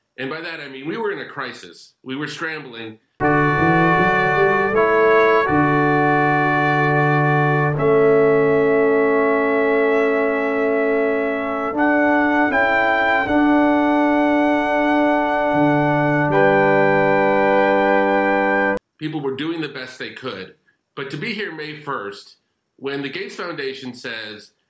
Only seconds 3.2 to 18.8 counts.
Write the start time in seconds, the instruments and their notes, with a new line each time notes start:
3.20 tuba D3, trombone F#4, horn A4, trumpet D5
3.57 tuba E3
3.97 tuba F#3
4.35 tuba G3
4.71 tuba A3, trombone E4, trumpet C#5
5.45 tuba D3, trombone F#4, trumpet D5
7.76 tuba A3, trombone C#4, trumpet E5
11.72 tuba D4, trombone D4, trumpet F#5
12.50 tuba C#4, trombone E4, trumpet G5
13.26 tuba D4, trombone D4, trumpet F#5
15.53 tuba D3
16.28 tuba G3, horn B4, trumpet G5